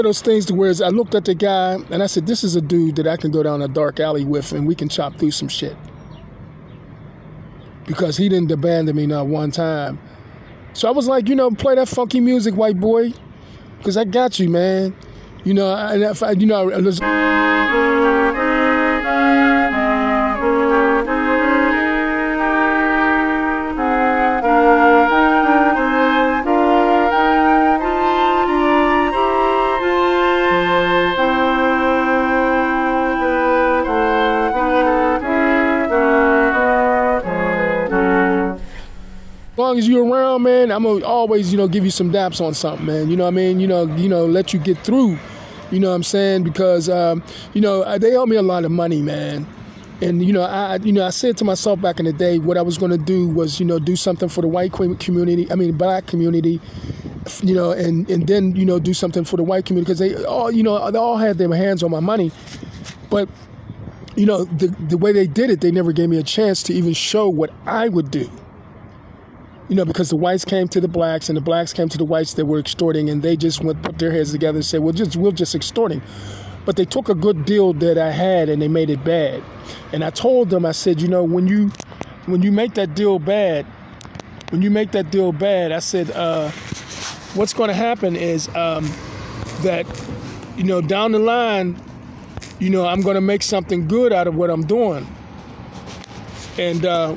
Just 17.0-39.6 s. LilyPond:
<<
  \new Staff \with { instrumentName = "flute" } { \time 4/4 \tempo 4 = 89 c''4 cis''4 dis''4 f''4 | dis''4 cis''4 c''4 ais'4~ | ais'2 fis''4 f''4 | g''4 gis''4 f''4 g''4 |
a''4 ais''2 a''4~ | a''4 g''2.~ | g''4 fis''2 e''4~ | e''4 dis''4 cis''8 b'8 a'4 | }
  \new Staff \with { instrumentName = "oboe" } { \time 4/4 gis'4. g'8 gis'2~ | gis'4. g'8 gis'2 | g'2 gis'4 ais'4~ | ais'4 c''4 ais'2 |
c''4 d''4 c''2~ | c''1 | b'4 c''4 b'8 a'8 gis'4 | fis'2 gis'4 fis'4 | }
  \new Staff \with { instrumentName = "clarinet" } { \time 4/4 dis'4 cis'4 dis'4 cis'4 | c'4 cis'4 dis'2~ | dis'2. d'4 | dis'2 f'4 dis'4 |
f'2 g'4 f'4~ | f'4 e'2.~ | e'2 dis'4 e'4 | cis'4 b4 gis4 cis'4 | }
  \new Staff \with { instrumentName = "bassoon" } { \time 4/4 gis4 ais4 c'4 cis'4 | gis4 ais4 c'8 cis'8 dis'4~ | dis'2 c'4 ais4 | dis'8 d'8 c'4 d'4 dis'4~ |
dis'4 d'4 e'4 f'4 | f4 c'2. | b4 a4 b4 cis'4 | ais4 b4 f4 fis4 | }
>>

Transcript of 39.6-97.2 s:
long as you're around, man, I'm gonna always, you know, give you some daps on something, man. You know what I mean? You know, you know, let you get through You know what I'm saying? Because um, you know they owe me a lot of money, man. And you know, I you know I said to myself back in the day, what I was going to do was you know do something for the white community. I mean, black community. You know, and and then you know do something for the white community because they all you know they all had their hands on my money, but you know the the way they did it, they never gave me a chance to even show what I would do you know, because the whites came to the blacks and the blacks came to the whites that were extorting, and they just went put their heads together and said, "Well, just we'll just extorting." But they took a good deal that I had and they made it bad. And I told them, I said, you know, when you when you make that deal bad, when you make that deal bad, I said, uh, what's going to happen is um, that you know down the line, you know, I'm going to make something good out of what I'm doing. And uh,